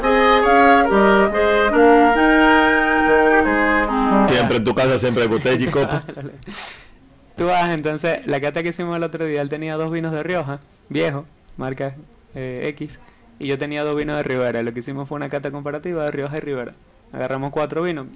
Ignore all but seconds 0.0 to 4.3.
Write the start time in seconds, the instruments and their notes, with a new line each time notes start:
0.00 bassoon C4, clarinet G#4, oboe D#5, flute G#5
0.41 bassoon C#4, oboe C#5, flute F5
0.84 clarinet G4, oboe A#4
0.90 bassoon G3, flute D#5
1.29 bassoon G#3, clarinet G#4, oboe C5
1.68 bassoon A#3, clarinet D4, oboe A#4
1.76 flute F5
2.14 clarinet D#4, bassoon D#4, flute G5
3.06 bassoon D#3
3.30 oboe G4
3.44 bassoon G#3, oboe G#4, flute C5
3.86 clarinet C4, oboe D#4, flute G#4
4.09 bassoon G3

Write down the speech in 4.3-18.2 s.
Siempre en tu casa siempre hay botella y copa. Tú vas, entonces, la cata que hicimos el otro día, él tenía dos vinos de Rioja, viejo, marca eh, X, y yo tenía dos vinos de Rivera. Lo que hicimos fue una cata comparativa de Rioja y Rivera. Agarramos cuatro vinos,